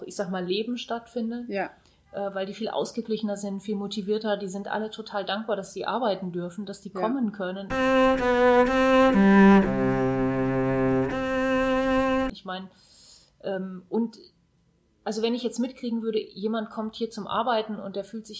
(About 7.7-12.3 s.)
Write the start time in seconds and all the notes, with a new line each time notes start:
7.70 C4
8.19 B3
8.67 C4
9.13 G3
9.64 C3
11.10 C4